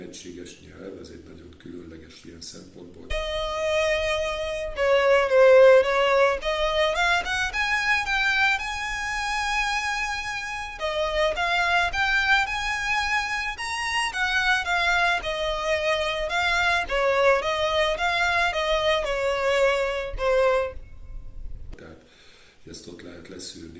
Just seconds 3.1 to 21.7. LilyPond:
\new Staff \with { instrumentName = "violin" } { \time 4/4 \tempo 4 = 109 dis''2. cis''4 | c''4 cis''4 dis''4 f''8 fis''8 | gis''4 g''4 gis''2~ | gis''2 dis''4 f''4 |
g''4 gis''2 ais''4 | fis''4 f''4 dis''2 | f''4 cis''4 dis''4 f''4 | dis''4 cis''2 c''4 | }